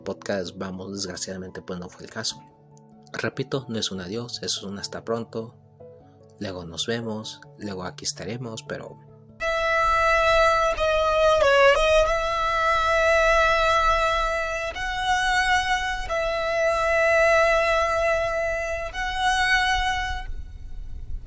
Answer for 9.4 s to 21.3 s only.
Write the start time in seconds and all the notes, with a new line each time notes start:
9.40 E5
10.77 D#5
11.42 C#5
11.75 D#5
12.06 E5
14.75 F#5
16.09 E5
18.92 F#5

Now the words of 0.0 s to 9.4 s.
podcast, vamos, desgraciadamente, pues no fue el caso. Repito, no es un adiós, es un hasta pronto. Luego nos vemos, luego aquí estaremos, pero